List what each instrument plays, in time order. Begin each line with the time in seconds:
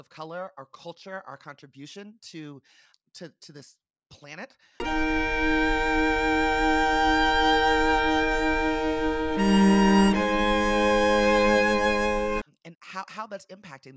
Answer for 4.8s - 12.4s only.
4.80 cello D#4, viola D#4, violin A#4 G5
9.36 cello G3, violin A#5
10.14 cello G#3, violin C5 G#5